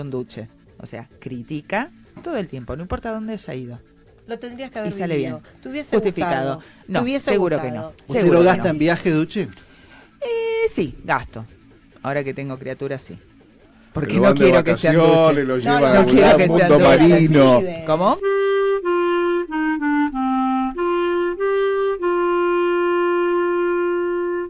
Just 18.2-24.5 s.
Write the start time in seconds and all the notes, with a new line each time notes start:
18.20 G4
18.81 F4
19.48 D#4
19.78 D4
20.10 C4
20.74 F4
21.36 G4
21.98 F4